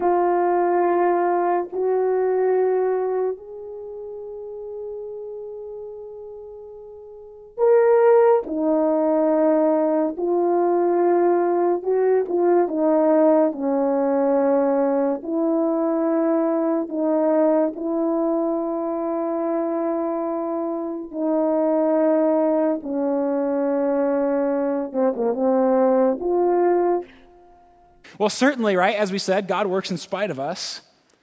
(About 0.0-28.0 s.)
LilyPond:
\new Staff \with { instrumentName = "horn" } { \time 4/4 \tempo 4 = 71 f'2 fis'2 | gis'1~ | gis'4 ais'4 dis'2 | f'2 fis'8 f'8 dis'4 |
cis'2 e'2 | dis'4 e'2.~ | e'4 dis'2 cis'4~ | cis'4. c'16 ais16 c'4 f'4 | }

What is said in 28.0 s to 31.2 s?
Well, certainly, right, as we said, God works in spite of us.